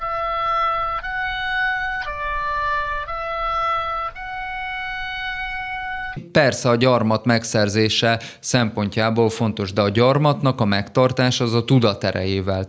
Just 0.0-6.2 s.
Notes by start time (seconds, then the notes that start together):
0.00 E5
1.02 F#5
2.05 D5
3.07 E5
4.14 F#5